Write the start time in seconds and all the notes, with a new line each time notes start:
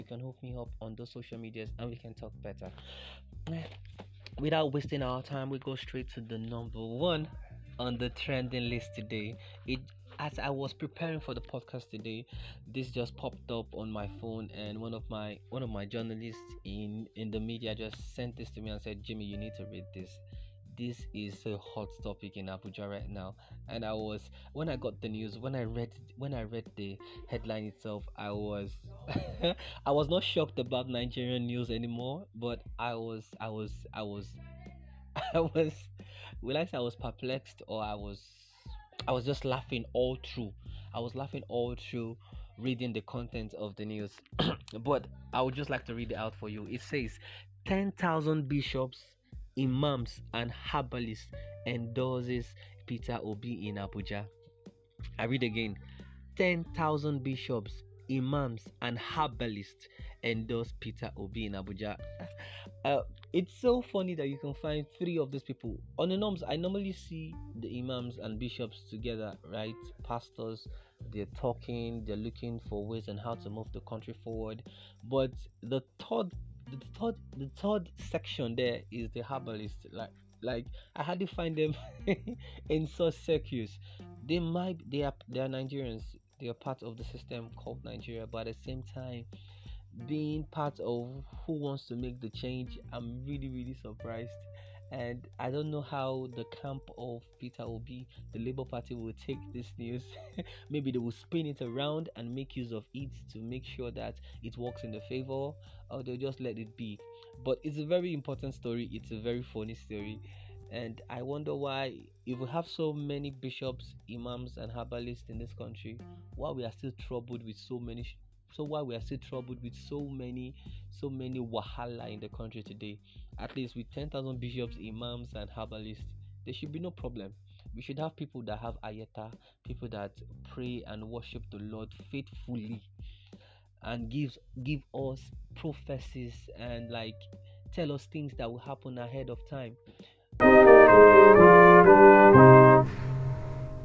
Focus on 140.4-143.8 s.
140.40 C4 D#4 G4 D#5
140.65 A#3 D5
140.87 G#3 G#4 C5
141.11 G3
141.34 F3 F4 D5
141.83 G3 D4 G4 B4
142.32 C3 D#4 C5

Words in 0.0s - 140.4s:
can hook me up on those social medias and we can talk better. Without wasting our time we go straight to the number one on the trending list today. It as I was preparing for the podcast today, this just popped up on my phone, and one of my one of my journalists in in the media just sent this to me and said, "Jimmy, you need to read this." This is a hot topic in Abuja right now, and I was when I got the news when I read when I read the headline itself, I was I was not shocked about Nigerian news anymore, but I was I was I was I was, will I say I was perplexed or I was, I was just laughing all through. I was laughing all through reading the content of the news. but I would just like to read it out for you. It says 10,000 bishops, imams, and herbalists endorses Peter Obi in Abuja. I read again 10,000 bishops, imams and herbalists endorse Peter Obi in Abuja. Uh, it's so funny that you can find three of these people. On the norms, I normally see the imams and bishops together, right? Pastors, they're talking, they're looking for ways and how to move the country forward. But the third the third the third section there is the herbalist like like I had to find them in such circles. They might they are they are Nigerians they are part of the system called Nigeria, but at the same time, being part of who wants to make the change, I'm really, really surprised. And I don't know how the camp of Peter Obi, the Labour Party, will take this news. Maybe they will spin it around and make use of it to make sure that it works in the favor, or they'll just let it be. But it's a very important story, it's a very funny story and I wonder why, if we have so many bishops, imams, and herbalists in this country, why we are still troubled with so many. So why we are still troubled with so many, so many wahala in the country today? At least with ten thousand bishops, imams, and herbalists, there should be no problem. We should have people that have ayeta, people that pray and worship the Lord faithfully, and gives give us prophecies and like tell us things that will happen ahead of time